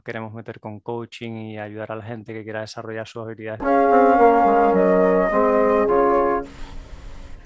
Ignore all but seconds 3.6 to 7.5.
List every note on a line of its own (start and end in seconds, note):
3.60 3.88 C#4
3.60 5.31 C#4
3.60 4.15 G#4
3.60 4.74 F5
3.90 4.18 C4
4.15 4.44 A#3
4.15 5.28 A#4
4.44 4.72 G#3
4.72 5.29 F#3
4.72 5.87 D#5
5.31 5.86 G#3
5.31 5.87 C4
5.31 6.45 G#4
5.86 6.43 C#3
5.86 6.44 F4
5.86 6.44 C#5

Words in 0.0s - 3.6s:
queremos meter con coaching y ayudar a la gente que quiera desarrollar sus habilidades